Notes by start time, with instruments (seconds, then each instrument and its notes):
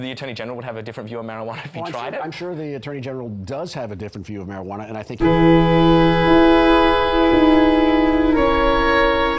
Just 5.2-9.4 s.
5.20 tuba E3, viola E4, horn G#4, oboe B4
6.26 tuba E4
7.32 tuba D#4
8.32 tuba C#4, horn A#4, oboe C#5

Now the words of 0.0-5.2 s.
the Attorney General would have a different view on marijuana if he I'm, tried sure, it? I'm sure the Attorney General does have a different view of marijuana, and I think